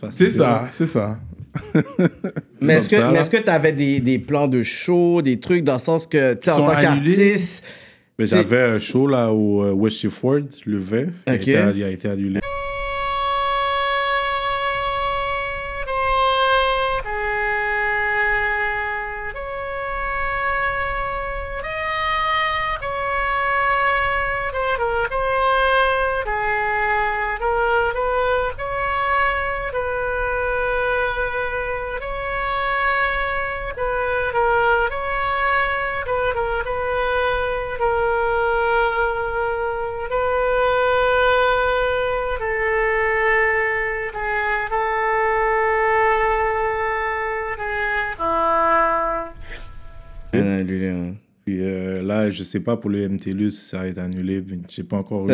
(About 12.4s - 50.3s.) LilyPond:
\new Staff \with { instrumentName = "oboe" } { \time 4/4 \tempo 4 = 52 cis''2. c''4 | gis'2 cis''2 | dis''4 cis''4. c''16 ais'16 c''4 | gis'4 ais'8 b'8 cis''4 b'4~ |
b'4 cis''4. b'8 ais'8 cis''8~ | cis''8 b'16 ais'16 b'4 ais'2 | b'2 a'4. gis'8 | a'2~ a'8 gis'8 e'4 | }